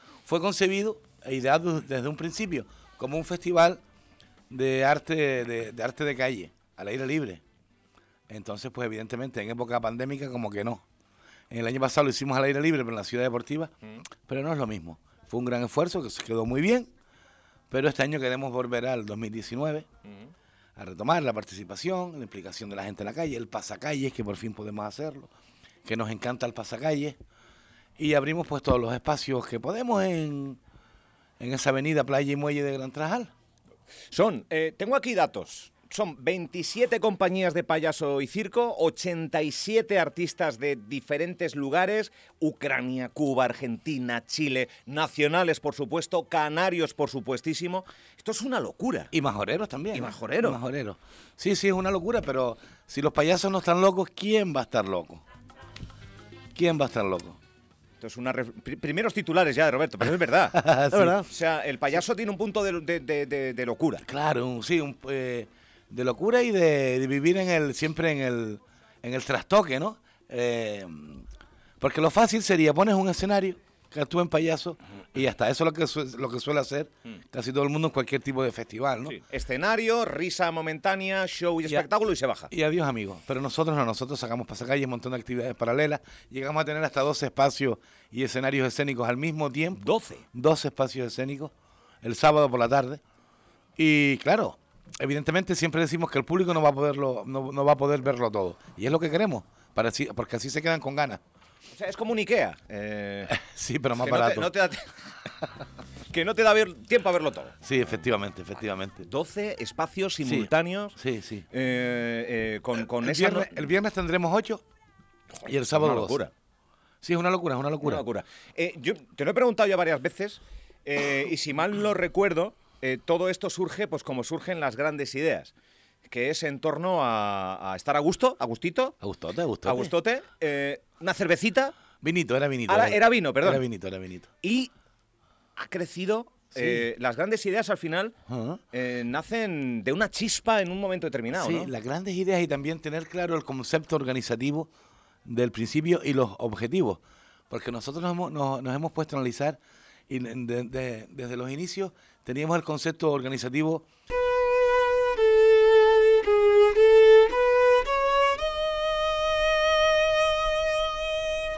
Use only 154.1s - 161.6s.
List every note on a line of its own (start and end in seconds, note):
154.10 155.16 B4
155.16 156.23 A4
156.24 156.75 G#4
156.75 157.29 A4
157.31 157.85 B4
157.85 158.38 C#5
158.38 161.58 D#5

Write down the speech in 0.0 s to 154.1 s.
fue concebido e ideado desde un principio como un festival de arte de, de arte de calle, al aire libre. Entonces, pues evidentemente en época pandémica como que no. En el año pasado lo hicimos al aire libre, pero en la ciudad deportiva, pero no es lo mismo. Fue un gran esfuerzo que se quedó muy bien, pero este año queremos volver al 2019 a retomar la participación, la implicación de la gente en la calle, el pasacalles, que por fin podemos hacerlo, que nos encanta el pasacalles, y abrimos pues todos los espacios que podemos en, en esa avenida Playa y Muelle de Gran Trajal. Son, eh, tengo aquí datos. Son 27 compañías de payaso y circo, 87 artistas de diferentes lugares, Ucrania, Cuba, Argentina, Chile, nacionales por supuesto, canarios por supuestísimo. Esto es una locura. Y majoreros también. Y majoreros. Majoreros. Sí, sí, es una locura, pero si los payasos no están locos, ¿quién va a estar loco? ¿Quién va a estar loco? Esto es una ref- primeros titulares ya de Roberto, pero es verdad. Sí. O sea, el payaso tiene un punto de, de- de- locura. Claro, un- sí, un, eh, de locura y de, de vivir en el siempre en el, en el trastoque, ¿no? Eh, porque lo fácil sería pones un escenario que en payaso y hasta eso es lo que, su- lo que suele hacer casi todo el mundo en cualquier tipo de festival, ¿no? Sí. Escenario, risa momentánea, show y Y a- espectáculo y se baja. Y adiós, amigos. Pero nosotros no, nosotros sacamos pasacalles, un montón de actividades paralelas. Llegamos a tener hasta 12 espacios y escenarios escénicos al mismo tiempo. 12. 12 espacios escénicos el sábado por la tarde. Y claro, evidentemente siempre decimos que el público no va a poderlo, no, no va a poder verlo todo. Y es lo que queremos, para así- porque así se quedan con ganas. O sea, es como un Ikea. eh, Sí, pero más que no te- barato. no te da- que no te da tiempo a verlo todo. Sí, efectivamente, efectivamente. 12 espacios simultáneos. Sí, sí. eh, eh, con, con el, esa viernes, no- el viernes tendremos 8 y el sábado una 12. locura. Sí, es una locura, es una locura. Una locura. Yo te lo he preguntado ya varias veces y si mal no recuerdo, todo esto surge pues como surgen las grandes ideas, que es en torno a, a estar a gusto, a gustito, A gustote, a gustote. a gustote, eh, una cervecita Vinito, era vinito. Era vino, perdón. Era vinito, era vinito. y ha crecido. Sí. eh, las grandes ideas al final eh, nacen de una chispa en un momento determinado. sí, ¿no? las grandes ideas y también tener claro el concepto organizativo del principio y los objetivos. Porque nosotros nos hemos, nos- nos hemos puesto a analizar y de- de- desde los inicios teníamos el concepto organizativo